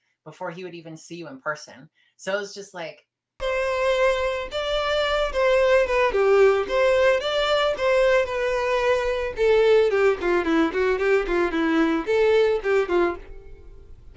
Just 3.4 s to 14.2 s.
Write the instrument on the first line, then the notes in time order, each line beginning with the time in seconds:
violin
3.40 C5
4.51 D5
5.32 C5
5.86 B4
6.12 G4
6.68 C5
7.20 D5
7.77 C5
8.25 B4
9.36 A4
9.90 G4
10.21 F4
10.44 E4
10.73 F#4
10.98 G4
11.27 F4
11.51 E4
12.06 A4
12.63 G4
12.88 F4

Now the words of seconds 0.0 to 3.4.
before he would even see you in person. So it was just like